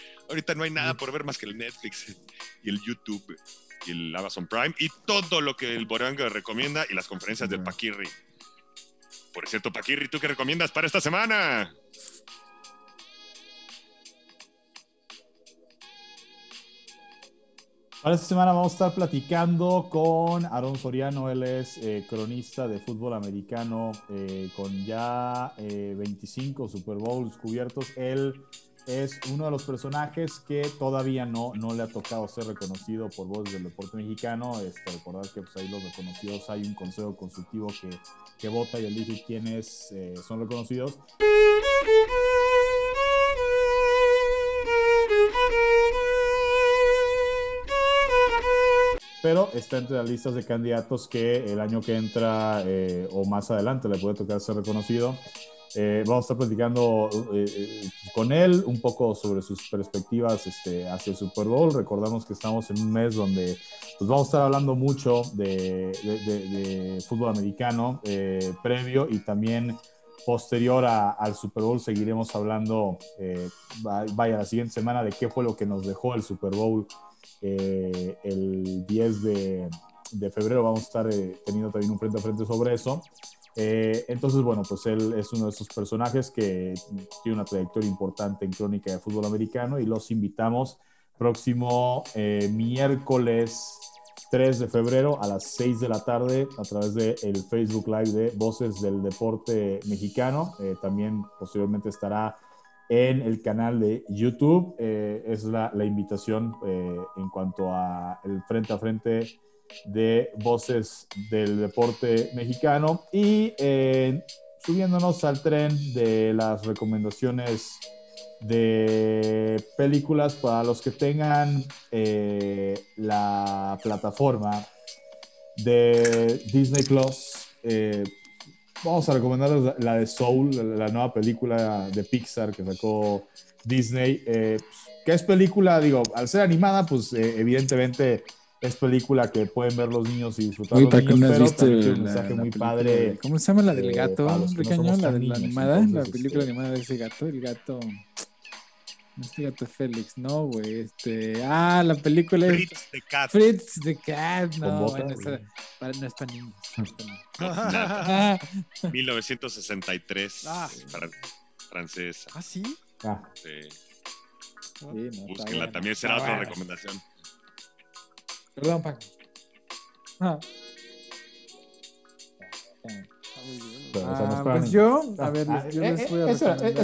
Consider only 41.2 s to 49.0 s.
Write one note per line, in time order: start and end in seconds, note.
41.20 41.62 G#4
41.62 41.84 C#5
41.86 42.07 A4
42.08 42.94 B4
42.94 43.35 C#5
43.35 44.65 B4
44.65 45.08 A#4
45.08 45.30 G#4
45.33 45.50 B4
45.50 45.91 A#4
45.91 47.64 B4
47.68 48.08 C#5
48.08 48.29 B4
48.29 48.40 A#4
48.42 48.96 B4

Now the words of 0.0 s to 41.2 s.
ahorita no hay nada por ver más que el Netflix y el YouTube y el Amazon Prime y todo lo que el Borango recomienda y las conferencias del Paquirri. Por cierto, Paquirri, ¿tú qué recomiendas para esta semana? Para esta semana vamos a estar platicando con Aaron Soriano, él es eh, cronista de fútbol americano eh, con ya eh, 25 Super Bowls cubiertos. Él es uno de los personajes que todavía no, no le ha tocado ser reconocido por voz del deporte mexicano. Este, recordar que pues, ahí los reconocidos hay un consejo consultivo que, que vota y elige quiénes eh, son reconocidos,